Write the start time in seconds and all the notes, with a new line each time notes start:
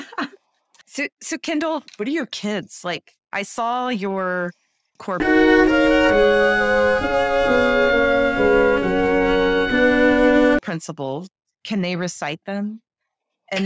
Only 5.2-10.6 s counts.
5.20 D#4 F#4 A#4 F#5
5.66 A#4 C#5 F5
5.89 F#5
6.09 G#3 G#4
6.58 C5
7.00 C#4 C#5 F5
7.47 B3
7.90 A#3 C#4
8.36 G#3 B4
8.81 F#3 A#4 F#5
9.69 B3 D4 B4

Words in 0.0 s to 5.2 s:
so, so Kendall, what are your kids like? I saw your core